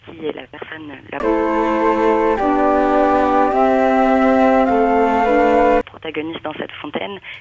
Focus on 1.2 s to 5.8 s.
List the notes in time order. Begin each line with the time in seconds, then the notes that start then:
1.20 A3 E4 A4 C5
2.36 B3 D4 G4 D5
3.51 C4 E5
4.65 A3 A4 F5
5.24 D4 B4